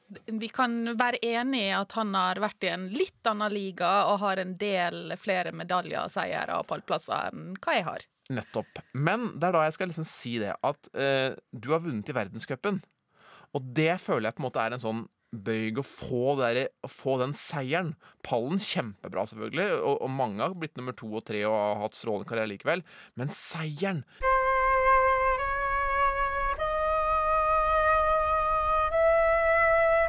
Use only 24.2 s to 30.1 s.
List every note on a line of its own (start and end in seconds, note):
24.22 25.38 C5
25.38 26.55 C#5
26.57 28.91 D#5
28.91 30.08 E5